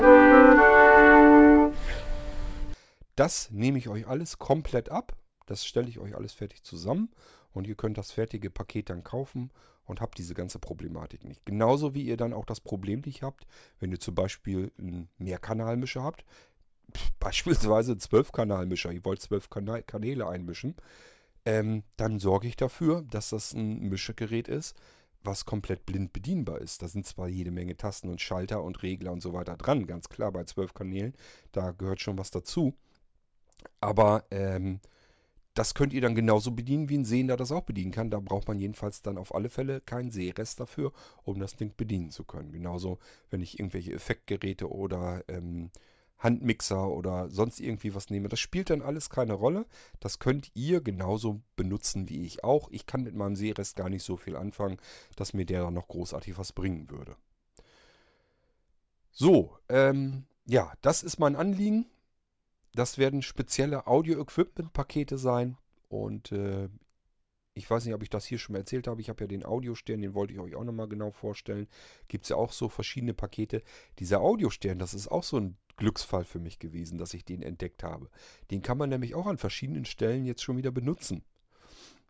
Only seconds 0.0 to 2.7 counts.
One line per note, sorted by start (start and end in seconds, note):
0.00 0.29 B3
0.00 1.74 D4
0.00 0.55 G4
0.00 0.56 B4
0.29 0.56 C4
0.55 1.72 D4
0.55 1.70 F#4
0.55 1.72 A4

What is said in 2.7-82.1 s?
Das nehme ich euch alles komplett ab das stelle ich euch alles fertig zusammen und ihr könnt das fertige Paket dann kaufen und habt diese ganze Problematik nicht. Genauso wie ihr dann auch das Problem nicht habt, wenn ihr zum Beispiel einen Mehrkanalmischer habt, beispielsweise einen Zwölfkanalmischer, ihr wollt zwölf Kanäle einmischen, ähm, dann sorge ich dafür, dass das ein Mischgerät ist, was komplett blind bedienbar ist. Da sind zwar jede Menge Tasten und Schalter und Regler und so weiter dran, ganz klar bei zwölf Kanälen, da gehört schon was dazu. Aber ähm, das könnt ihr dann genauso bedienen, wie ein Sehender das auch bedienen kann. Da braucht man jedenfalls dann auf alle Fälle keinen Sehrest dafür, um das Ding bedienen zu können. Genauso, wenn ich irgendwelche Effektgeräte oder ähm, Handmixer oder sonst irgendwie was nehme. Das spielt dann alles keine Rolle. Das könnt ihr genauso benutzen wie ich auch. Ich kann mit meinem Sehrest gar nicht so viel anfangen, dass mir der dann noch großartig was bringen würde. So, ähm, ja, das ist mein Anliegen. Das werden spezielle Audio-Equipment-Pakete sein. Und äh, ich weiß nicht, ob ich das hier schon mal erzählt habe. Ich habe ja den Audiostern, den wollte ich euch auch nochmal genau vorstellen. Gibt es ja auch so verschiedene Pakete. Dieser Audiostern, das ist auch so ein Glücksfall für mich gewesen, dass ich den entdeckt habe. Den kann man nämlich auch an verschiedenen Stellen jetzt schon wieder benutzen.